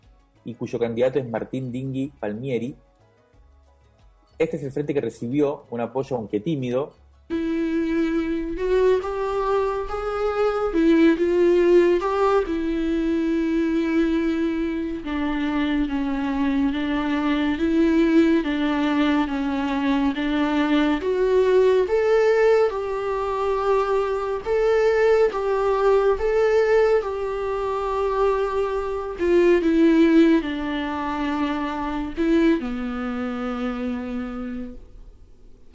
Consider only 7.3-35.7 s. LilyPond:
\new Staff \with { instrumentName = "viola" } { \time 4/4 \tempo 4 = 70 e'4. fis'8 g'4 gis'4 | e'8 f'4 g'8 e'2~ | e'4 d'4 cis'4 d'4 | e'4 d'4 cis'4 d'4 |
fis'4 a'4 g'2 | a'4 g'4 a'4 g'4~ | g'4. f'8 e'4 d'4~ | d'4 e'8 b2~ b8 | }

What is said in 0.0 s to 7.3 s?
y cuyo candidato es Martín Dingui Palmieri. Este es el frente que recibió un apoyo, aunque tímido,